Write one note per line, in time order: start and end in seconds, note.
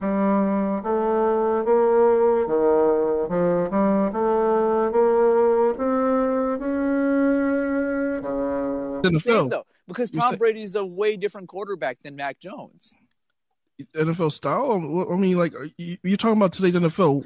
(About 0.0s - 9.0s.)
0.00 0.83 G3
0.83 1.64 A3
1.64 2.47 A#3
2.47 3.29 D#3
3.29 3.70 F3
3.70 4.11 G3
4.12 4.91 A3
4.91 5.73 A#3
5.77 6.59 C4
6.59 8.21 C#4
8.21 9.03 C#3